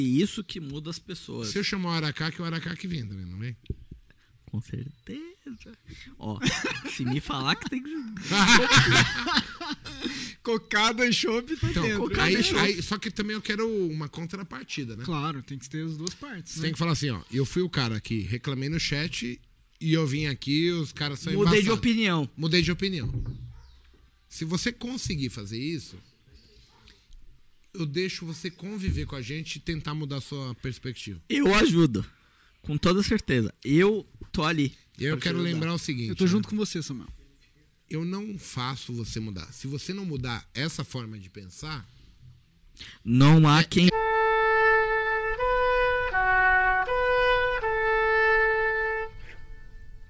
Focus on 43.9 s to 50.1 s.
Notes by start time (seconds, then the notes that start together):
43.90 A4
45.38 B4
46.12 F#4
46.87 B4
47.61 A4